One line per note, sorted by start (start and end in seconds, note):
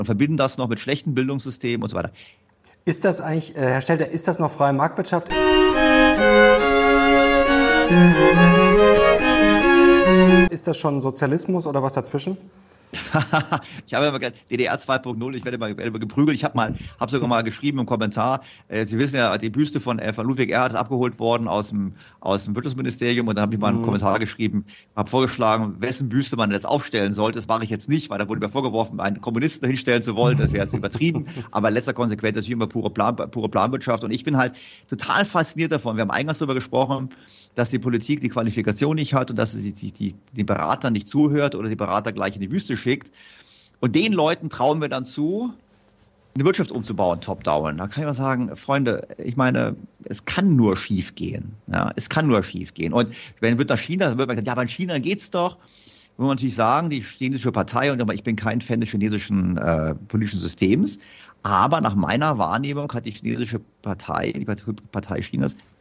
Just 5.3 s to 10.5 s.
5.30 5.72 D#4
5.30 5.74 F#4
5.30 6.18 D#5
5.30 5.73 A#5
5.72 6.15 C4
5.72 6.17 D#4
5.72 6.17 G#5
6.16 6.59 G#3
6.16 7.46 G#4
6.16 6.59 C5
6.16 6.59 F#5
6.59 7.46 C#4
6.59 8.10 C#5
6.59 7.45 F5
7.46 7.89 A#3
7.46 7.67 C#4
7.46 7.87 F#5
7.68 7.90 D#4
7.87 8.11 F3
7.87 8.11 F4
7.87 8.73 G#5
8.11 8.32 D#3
8.11 8.34 F#4
8.11 8.35 C5
8.32 8.54 F3
8.32 9.20 G#4
8.32 8.78 C#5
8.55 8.72 F#3
8.72 8.94 G#3
8.72 9.18 D#5
8.79 8.94 C5
8.94 9.19 A#3
8.94 9.16 C#5
9.18 9.40 C4
9.18 9.62 D#4
9.18 9.60 D#5
9.18 10.04 G#5
9.40 9.61 G#3
9.60 10.04 C#4
9.60 10.05 F4
9.60 10.46 C#5
10.04 10.47 F#3
10.04 10.27 F#4
10.04 10.26 A#5
10.27 10.48 F4
10.27 10.48 G#5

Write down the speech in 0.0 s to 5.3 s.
Und verbinden das noch mit schlechten Bildungssystemen und so weiter. Ist das eigentlich, äh, Herr Stelter, ist das noch freie Marktwirtschaft?